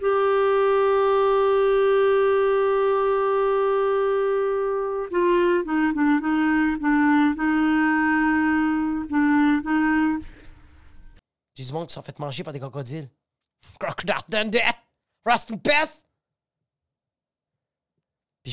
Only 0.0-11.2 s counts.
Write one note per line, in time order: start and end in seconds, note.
0.00 5.09 G4
5.10 5.64 F4
5.64 5.92 D#4
5.93 6.20 D4
6.20 6.76 D#4
6.79 7.35 D4
7.35 9.05 D#4
9.09 9.62 D4
9.62 10.19 D#4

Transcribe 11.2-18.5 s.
J'ai du monde qui se sont fait manger par des crocodiles. Crocodile Dundee! Rust Pest! Puis